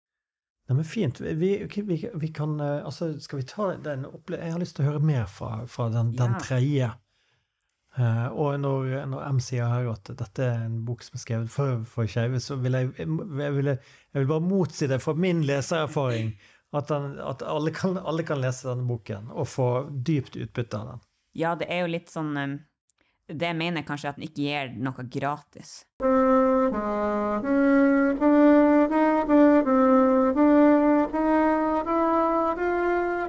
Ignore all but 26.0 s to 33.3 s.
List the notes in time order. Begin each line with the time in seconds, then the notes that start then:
26.00 C4
26.71 G#3
27.41 C#4
28.19 D4
28.89 D#4
29.27 D4
29.64 C4
30.34 D4
31.12 D#4
31.85 E4
32.56 F4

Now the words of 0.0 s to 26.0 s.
Nei, men fint. Vi, vi, vi kan eh, Altså, skal vi ta den opple... Jeg har lyst til å høre mer fra, fra den, den Ja. tredje. Eh, og når, når M sier her at dette er en bok som er skrevet for, for skeive, så vil jeg, jeg, vil, jeg vil bare motsi det fra min lesererfaring. At, den, at alle, kan, alle kan lese denne boken og få dypt utbytte av den. Ja, det er jo litt sånn Det mener jeg kanskje at den ikke gir noe gratis